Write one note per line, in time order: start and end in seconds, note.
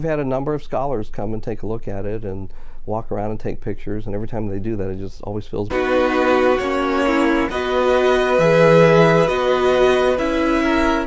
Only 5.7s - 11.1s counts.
5.70 6.58 B3
5.70 6.58 D#4
5.70 7.05 F#4
5.70 6.58 B4
6.58 7.49 A#3
6.58 7.51 C#4
6.58 7.48 C#5
7.06 7.50 E4
7.49 8.38 B3
7.49 8.40 F#4
7.49 10.62 B4
7.49 8.38 D#5
8.38 9.28 E3
8.38 9.26 G#4
8.38 9.27 E5
9.26 10.18 B3
9.26 10.16 F#4
9.26 10.17 D#5
10.18 11.07 C#4
10.18 11.07 E4
10.18 11.07 E5
10.62 11.07 A#4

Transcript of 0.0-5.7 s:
had a number of scholars come and take a look at it and walk around and take pictures, and every time they do that, it just always fills